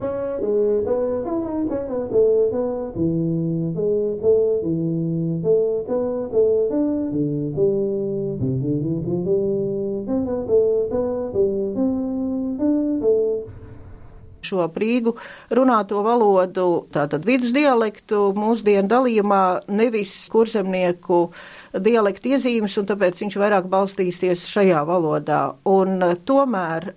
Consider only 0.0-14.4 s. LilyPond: \new Staff \with { instrumentName = "tuba" } { \time 4/4 \tempo 4 = 143 cis'4 gis4 b4 e'8 dis'8 | cis'8 b8 a4 b4 e4~ | e4 gis4 a4 e4~ | e4 a4 b4 a4 |
d'4 d4 g2 | c8 d8 e8 f8 g2 | c'8 b8 a4 b4 g4 | c'2 d'4 a4 | }